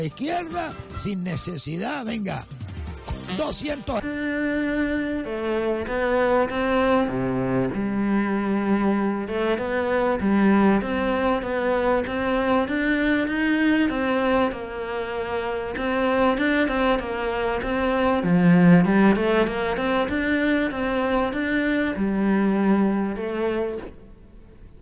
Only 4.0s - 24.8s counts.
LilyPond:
\new Staff \with { instrumentName = "cello" } { \time 4/4 \tempo 4 = 97 d'2 a4 b4 | c'4 c4 g2~ | g8 a8 b4 g4 c'4 | b4 c'4 d'4 dis'4 |
c'4 ais2 c'4 | d'8 c'8 ais4 c'4 f4 | g8 a8 ais8 c'8 d'4 c'4 | d'4 g2 a4 | }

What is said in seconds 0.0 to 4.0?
izquierda, sin necesidad, venga, 200